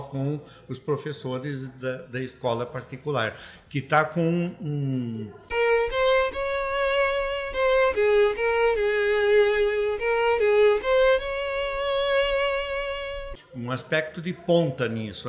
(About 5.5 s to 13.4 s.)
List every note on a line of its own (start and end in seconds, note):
5.50 5.89 A#4
5.91 6.31 C5
6.32 7.53 C#5
7.53 7.94 C5
7.95 8.35 G#4
8.36 8.76 A#4
8.76 9.98 G#4
9.99 10.39 A#4
10.39 10.80 G#4
10.82 11.19 C5
11.19 13.34 C#5